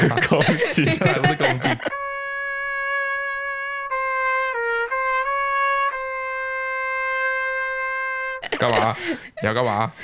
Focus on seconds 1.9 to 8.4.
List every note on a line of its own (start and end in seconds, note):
1.90 3.90 C#5
3.90 4.54 C5
4.54 4.87 A#4
4.90 5.23 C5
5.23 5.90 C#5
5.91 8.41 C5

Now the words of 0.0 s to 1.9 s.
恭敬，不是恭敬，